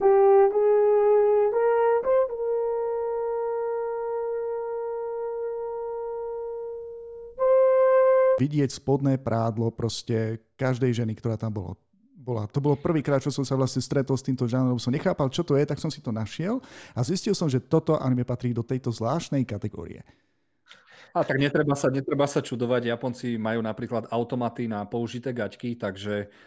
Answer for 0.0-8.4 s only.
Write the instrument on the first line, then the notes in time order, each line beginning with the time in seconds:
horn
0.00 G4
0.51 G#4
1.52 A#4
2.03 C5
2.29 A#4
7.37 C5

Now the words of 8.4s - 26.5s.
vidieť spodné prádlo proste každej ženy, ktorá tam bolo bola. To bolo prvýkrát, čo som sa vlastne stretol s týmto žánrom, som nechápal, čo to je, tak som si to našiel a zistil som, že toto anime patrí do tejto zvláštnej kategórie. A tak netreba sa, netreba sa čudovať, Japonci majú napríklad automaty na použité gaťky, takže